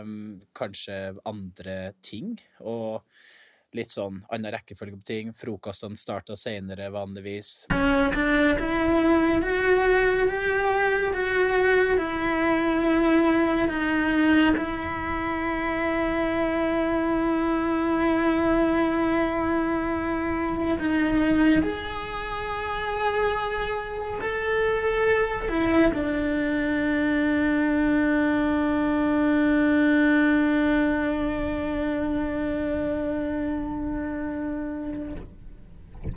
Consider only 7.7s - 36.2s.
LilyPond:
\new Staff \with { instrumentName = "cello" } { \time 4/4 \tempo 4 = 70 cis'8 d'8 e'4 fis'4 g'4 | fis'4 e'2 dis'4 | e'1~ | e'2.~ e'16 dis'8.~ |
dis'16 gis'2. a'8.~ | a'8. e'8 d'2~ d'8.~ | d'1~ | d'1 | }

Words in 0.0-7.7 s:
kanskje andre ting. Og litt sånn annen rekkefølge på ting. Frokostene starta senere vanligvis.